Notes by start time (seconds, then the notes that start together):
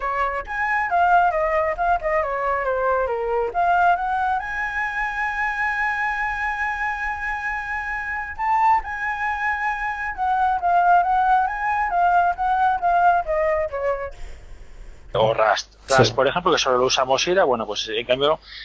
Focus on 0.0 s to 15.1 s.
0.00 C#5
0.46 G#5
0.89 F5
1.31 D#5
1.77 F5
2.01 D#5
2.22 C#5
2.65 C5
3.06 A#4
3.53 F5
3.95 F#5
4.39 G#5
8.37 A5
8.83 G#5
10.15 F#5
10.60 F5
11.02 F#5
11.46 G#5
11.90 F5
12.35 F#5
12.80 F5
13.25 D#5
13.69 C#5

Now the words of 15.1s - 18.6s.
O Rust. Rust, por ejemplo, que solo lo usa Mozilla, bueno, pues en cambio